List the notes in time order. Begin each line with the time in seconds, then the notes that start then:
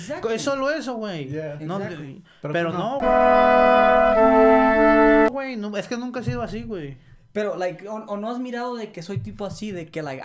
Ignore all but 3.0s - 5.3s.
3.00 G#3 B3 B4 E5
4.15 A3 C4 A4
4.74 D4